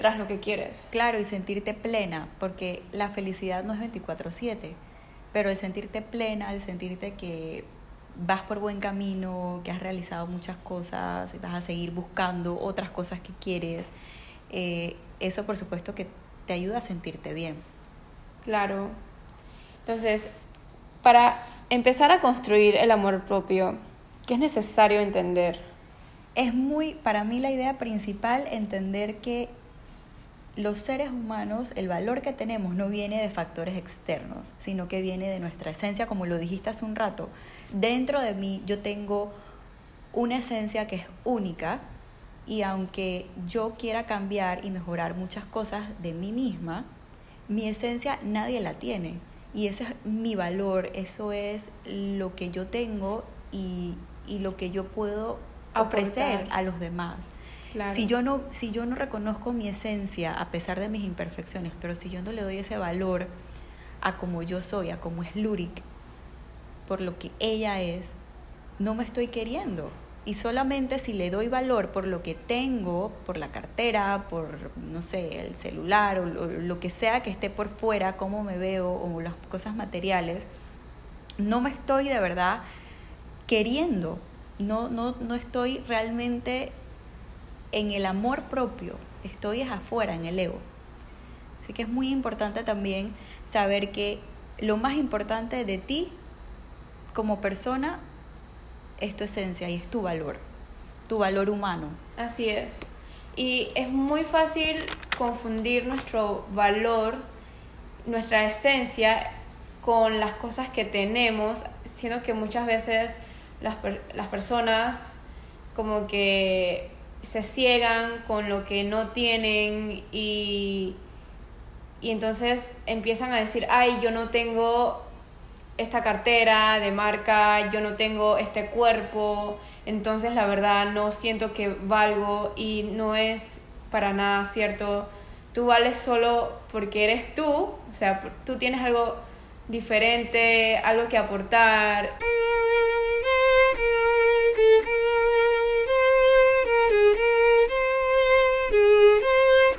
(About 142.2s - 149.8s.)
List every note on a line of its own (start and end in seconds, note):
142.20 143.22 A#4
143.22 143.74 C5
143.76 144.54 A#4
144.56 144.82 A4
144.84 145.86 A#4
145.86 146.64 C5
146.64 146.90 A#4
146.90 147.16 G#4
147.16 147.68 A#4
147.68 148.70 C5
148.70 149.21 G#4
149.21 149.73 C5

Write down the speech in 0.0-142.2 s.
tras lo que quieres. Claro, y sentirte plena, porque la felicidad no es 24/7, pero el sentirte plena, el sentirte que vas por buen camino, que has realizado muchas cosas, y vas a seguir buscando otras cosas que quieres, eh, eso por supuesto que te ayuda a sentirte bien. Claro. Entonces, para empezar a construir el amor propio, ¿qué es necesario entender? Es muy, para mí la idea principal, entender que los seres humanos, el valor que tenemos no viene de factores externos, sino que viene de nuestra esencia, como lo dijiste hace un rato. Dentro de mí yo tengo una esencia que es única y aunque yo quiera cambiar y mejorar muchas cosas de mí misma, mi esencia nadie la tiene. Y ese es mi valor, eso es lo que yo tengo y, lo que yo puedo ofrecer a los demás. Si, yo no, si yo no reconozco mi esencia, a pesar de mis imperfecciones, pero si yo no le doy ese valor a como yo soy, a como es Lurik, por lo que ella es, no me estoy queriendo. Y solamente si le doy valor por lo que tengo, por la cartera, por, no sé, el celular o lo, que sea que esté por fuera, cómo me veo o las cosas materiales, no me estoy de verdad queriendo. No, no, no estoy realmente en el amor propio, estoy es afuera, en el ego. Así que es muy importante también saber que lo más importante de ti como persona es tu esencia y es tu valor, tu valor humano. Así es. Y es muy fácil confundir nuestro valor, nuestra esencia con las cosas que tenemos, siendo que muchas veces las, las personas como que se ciegan con lo que no tienen y, y entonces empiezan a decir, ay, yo no tengo esta cartera de marca, yo no tengo este cuerpo, entonces la verdad no siento que valgo y no es para nada cierto. Tú vales solo porque eres tú, o sea, tú tienes algo diferente, algo que aportar